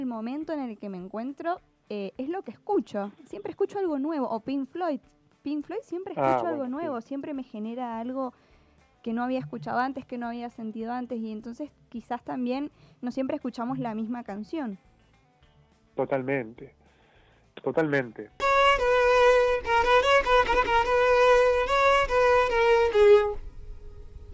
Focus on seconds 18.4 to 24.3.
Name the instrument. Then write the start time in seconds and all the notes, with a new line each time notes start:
violin
18.40 C#5
18.78 B4
19.65 A#4
19.84 B4
20.02 C#5
20.25 B4
20.46 A#4
20.54 B4
20.65 A#4
20.85 B4
21.66 C#5
22.08 B4
22.49 A#4
22.92 G#4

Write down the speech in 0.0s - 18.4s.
momento en el que me encuentro, eh, es lo que escucho. Siempre escucho algo nuevo. O Pink Floyd. Pink Floyd siempre ah, escucho algo nuevo. Siempre me genera algo que no había escuchado antes, que no había sentido antes. Y entonces quizás también no siempre escuchamos la misma canción. Totalmente. Totalmente.